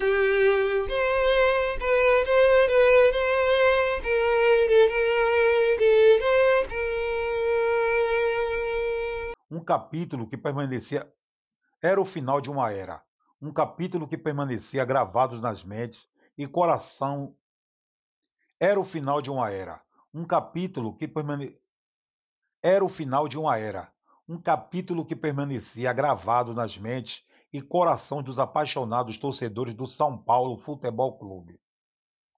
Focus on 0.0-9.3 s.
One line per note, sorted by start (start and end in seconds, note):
0.00 0.87 G4
0.88 1.77 C5
1.80 2.24 B4
2.25 2.67 C5
2.67 3.11 B4
3.11 4.00 C5
4.03 4.68 A#4
4.68 4.88 A4
4.88 5.77 A#4
5.78 6.20 A4
6.20 6.64 C5
6.69 9.34 A#4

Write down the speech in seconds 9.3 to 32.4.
um capítulo que permanecia era o final de uma era, um capítulo que permanecia gravado nas mentes e coração Era o final de uma era, um capítulo que permane... Era o final de uma era, um capítulo que permanecia gravado nas mentes e corações dos apaixonados torcedores do São Paulo Futebol Clube.